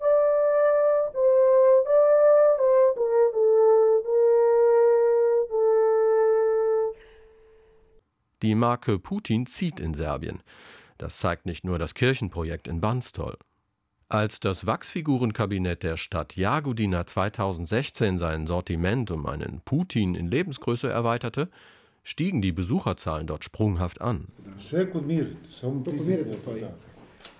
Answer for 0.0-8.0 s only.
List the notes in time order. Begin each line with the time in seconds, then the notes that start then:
0.00 D5
1.14 C5
1.85 D5
2.58 C5
2.96 A#4
3.33 A4
4.04 A#4
5.49 A4